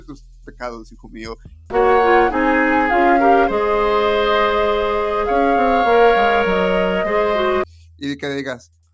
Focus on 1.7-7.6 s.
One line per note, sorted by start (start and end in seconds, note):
1.70 2.30 A#3
1.70 2.00 F#4
1.70 2.31 C#5
1.70 2.31 F#5
2.02 2.29 F4
2.29 2.90 C4
2.29 2.88 D#4
2.29 3.19 G#4
2.29 2.89 G#5
2.89 3.49 C#4
2.89 3.19 F4
2.89 3.49 F5
3.19 3.48 G4
3.19 3.47 A#4
3.47 5.28 G#3
3.47 5.86 G#4
3.47 5.25 C5
3.47 5.25 D#5
5.25 5.56 C#4
5.25 7.05 C#5
5.25 6.44 F5
5.56 5.84 C4
5.84 6.14 A#3
5.84 7.06 A#4
6.15 6.45 G#3
6.45 7.03 F#3
6.45 7.64 D#5
7.03 7.63 G#3
7.03 7.34 G#4
7.03 7.64 C5
7.34 7.64 F#4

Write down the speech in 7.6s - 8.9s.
Y que digas,